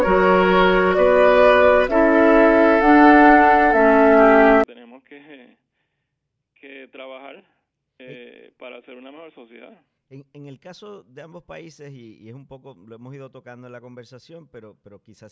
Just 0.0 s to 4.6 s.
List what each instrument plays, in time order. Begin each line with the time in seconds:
0.00 bassoon F#3, clarinet F#4, oboe A#4, flute C#5
0.93 bassoon B3, oboe B4, flute D5
1.87 bassoon C#4, clarinet E4, oboe A4, flute E5
2.80 bassoon D4, clarinet D4, flute F#5
3.73 bassoon A3, clarinet C#4, flute E5
4.17 oboe G4